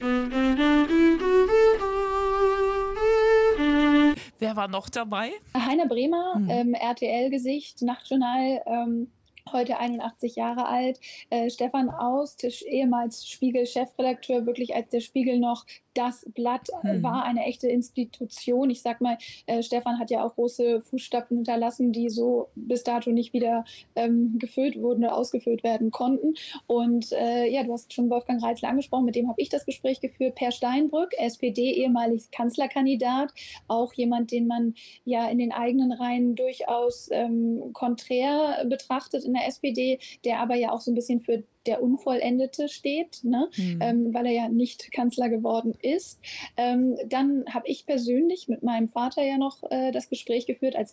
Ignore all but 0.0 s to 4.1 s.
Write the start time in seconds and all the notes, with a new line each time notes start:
0.01 B3
0.31 C4
0.57 D4
0.89 E4
1.20 F#4
1.47 A4
1.79 G4
2.96 A4
3.57 D4